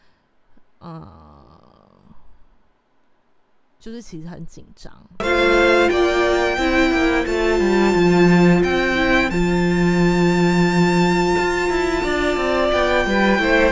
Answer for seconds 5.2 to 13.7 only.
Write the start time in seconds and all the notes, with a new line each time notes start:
5.20 A3 F4 C5 F5
5.89 A#3 D5 G5
6.57 C4 E4 C5
6.91 A#3
7.26 A3 F4 A5
7.60 G3
7.95 F3
8.63 C4 G5
8.95 E4
9.30 F3 F4 A5
11.38 F4
11.69 E4
12.04 D4 D5
12.36 C4
12.72 B3 G5
13.06 G3 B4
13.39 A3 E4 C5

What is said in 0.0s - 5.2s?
呃，就是其实很紧张。